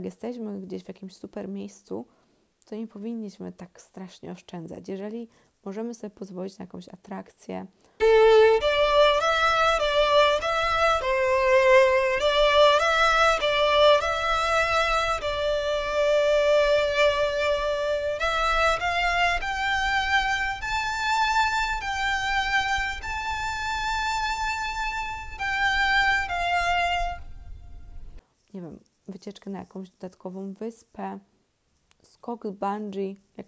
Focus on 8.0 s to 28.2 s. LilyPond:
\new Staff \with { instrumentName = "violin" } { \time 4/4 \tempo 4 = 100 a'4 d''4 e''4 d''4 | e''4 c''2 d''4 | e''4 d''4 e''2 | d''1~ |
d''4 e''4 f''4 g''4~ | g''4 a''2 g''4~ | g''4 a''2.~ | a''4 g''4. f''4. | }